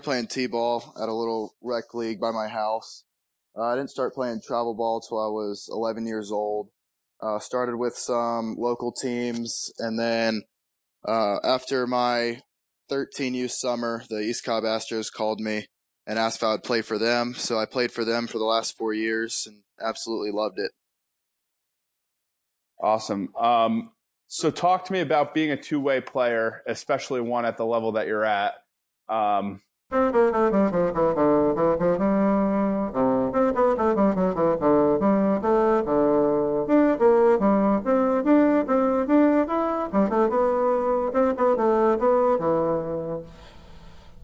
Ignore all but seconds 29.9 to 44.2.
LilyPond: \new Staff \with { instrumentName = "bassoon" } { \time 4/4 \tempo 4 = 144 c'8 ais8 a8 g8 f8 e8 d4 | e8 f8 g2~ g16 c8.~ | c16 c'8 b8 a8 g8 fis8 e8 d8.~ | d16 g4 a4 d4.~ d16~ |
d16 d'8. ais4 g4 c'4 | d'4 c'4 d'4 e'4 | g8 a8 b2 c'8 b8 | a4 b4 e2 | }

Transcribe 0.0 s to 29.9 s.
playing t-ball at a little rec league by my house. Uh, I didn't start playing travel ball till I was 11 years old. Uh, started with some local teams, and then uh, after my 13U summer, the East Cobb Astros called me and asked if I would play for them. So I played for them for the last four years and absolutely loved it. Awesome. Um, so talk to me about being a two-way player, especially one at the level that you're at. Um,